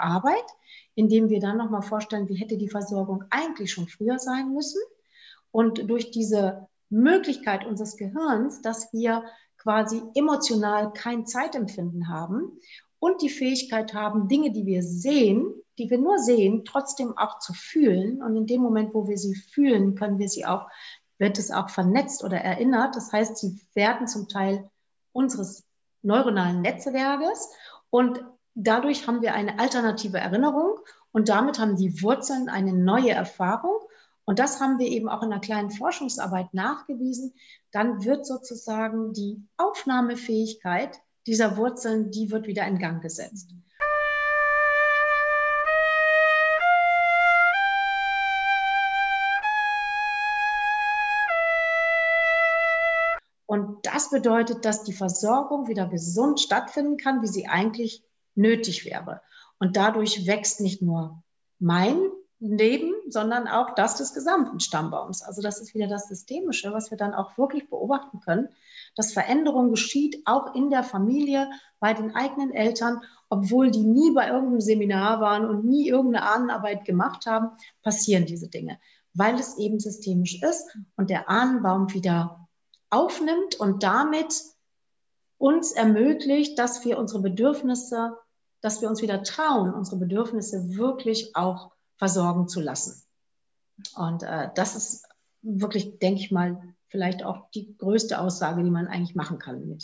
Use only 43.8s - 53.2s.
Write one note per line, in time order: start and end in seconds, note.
43.80 45.65 D5
45.65 46.59 D#5
46.60 47.53 F5
47.53 49.40 G5
49.42 51.28 G#5
51.28 53.15 E5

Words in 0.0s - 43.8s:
Arbeit, indem wir dann nochmal vorstellen, wie hätte die Versorgung eigentlich schon früher sein müssen. Und durch diese Möglichkeit unseres Gehirns, dass wir quasi emotional kein Zeitempfinden haben und die Fähigkeit haben, Dinge, die wir sehen, die wir nur sehen, trotzdem auch zu fühlen. Und in dem Moment, wo wir sie fühlen, können wir sie auch, wird es auch vernetzt oder erinnert. Das heißt, sie werden zum Teil unseres neuronalen Netzwerkes und dadurch haben wir eine alternative Erinnerung und damit haben die Wurzeln eine neue Erfahrung. Und das haben wir eben auch in einer kleinen Forschungsarbeit nachgewiesen. Dann wird sozusagen die Aufnahmefähigkeit dieser Wurzeln, die wird wieder in Gang gesetzt.